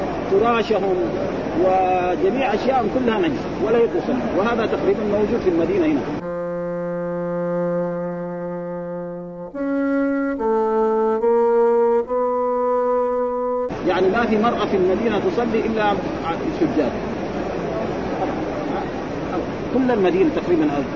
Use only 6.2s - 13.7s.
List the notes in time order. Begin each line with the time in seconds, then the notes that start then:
6.20 F3
9.53 C#4
10.37 A3
11.20 A#3
12.06 B3